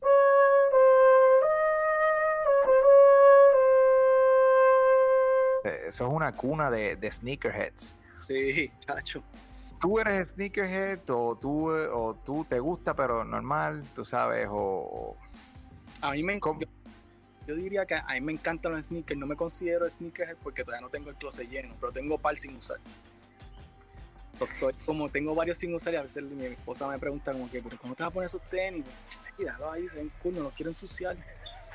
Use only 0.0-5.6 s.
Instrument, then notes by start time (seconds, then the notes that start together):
horn
0.02 C#5
0.71 C5
1.41 D#5
2.46 C#5
2.65 C5
2.82 C#5
3.52 C5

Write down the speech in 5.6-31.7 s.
Eso es una cuna de, de sneakerheads. Sí, chacho. ¿Tú eres sneakerhead o tú, o tú te gusta, pero normal, tú sabes? O, A mí me ¿Cómo? Yo, diría que a mí me encantan los sneakers, no me considero sneakerhead porque todavía no tengo el closet lleno, pero tengo par sin usar. Estoy como tengo varios sin usar y a veces mi esposa me pregunta como que, pero ¿cómo te vas a poner esos tenis? Y déjalo ahí, se ven cool, no los quiero ensuciar.